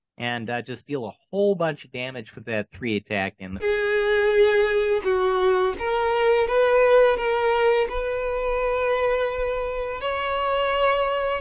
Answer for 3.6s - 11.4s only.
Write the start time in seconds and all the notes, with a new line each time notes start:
3.60 G#4
5.03 F#4
5.79 A#4
6.47 B4
7.16 A#4
7.89 B4
10.00 C#5